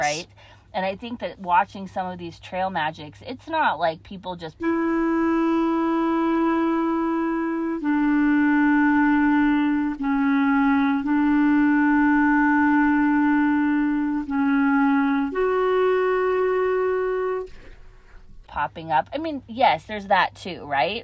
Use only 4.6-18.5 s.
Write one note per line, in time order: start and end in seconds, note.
4.60 7.80 E4
7.80 9.95 D4
9.99 11.03 C#4
11.03 14.25 D4
14.26 15.31 C#4
15.31 17.46 F#4